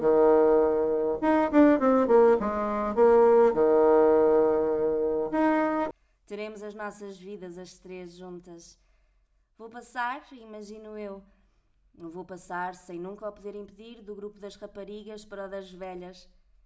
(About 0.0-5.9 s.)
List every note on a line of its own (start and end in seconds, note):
0.00 1.18 D#3
1.21 1.51 D#4
1.51 1.79 D4
1.79 2.07 C4
2.07 2.37 A#3
2.40 2.95 G#3
2.95 3.53 A#3
3.53 5.30 D#3
5.31 5.90 D#4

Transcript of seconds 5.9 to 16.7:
Teremos as nossas vidas, as três juntas. Vou passar, imagino eu. Vou passar sem nunca o poder impedir do grupo das raparigas para o das velhas.